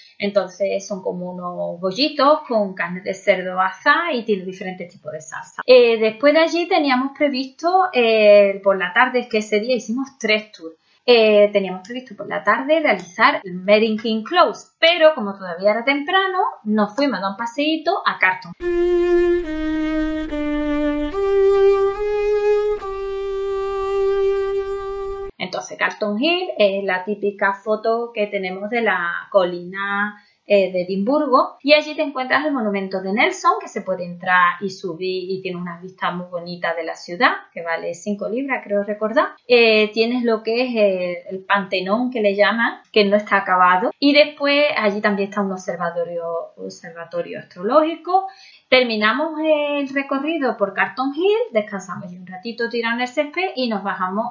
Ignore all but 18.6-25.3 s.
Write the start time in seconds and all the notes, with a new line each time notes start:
18.60 F4
19.43 D#4
20.30 D4
21.12 G4
21.94 G#4
22.80 G4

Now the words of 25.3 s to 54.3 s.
Entonces, Carton Hill es la típica foto que tenemos de la colina eh, de Edimburgo y allí te encuentras el monumento de Nelson que se puede entrar y subir y tiene una vista muy bonita de la ciudad que vale 5 libras creo recordar. Eh, tienes lo que es el, el, Pantenón que le llaman que no está acabado. Y después allí también está un observatorio, observatorio astrológico. Terminamos el recorrido por Carton Hill, descansamos un ratito tirando el césped y nos bajamos